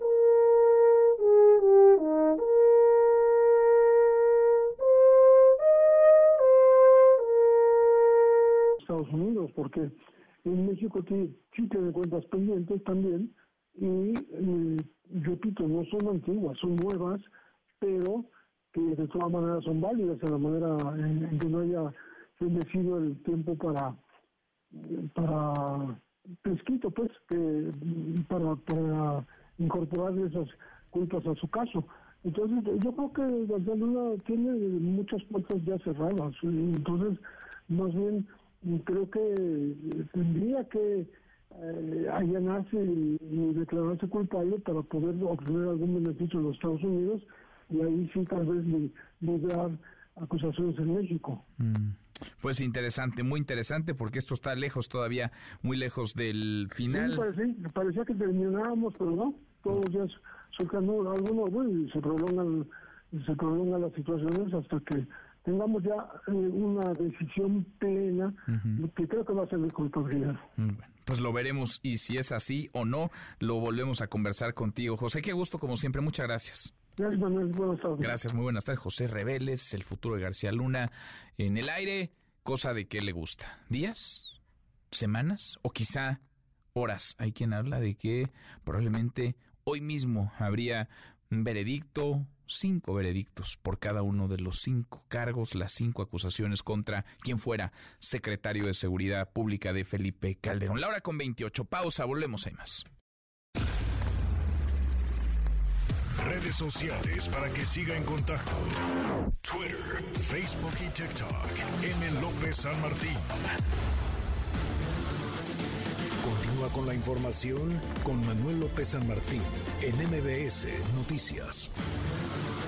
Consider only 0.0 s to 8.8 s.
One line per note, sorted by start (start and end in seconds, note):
0.00 1.18 A#4
1.18 1.58 G#4
1.58 1.97 G4
1.97 2.37 D#4
2.38 4.78 A#4
4.79 5.59 C5
5.59 6.38 D#5
6.38 7.18 C5
7.18 8.78 A#4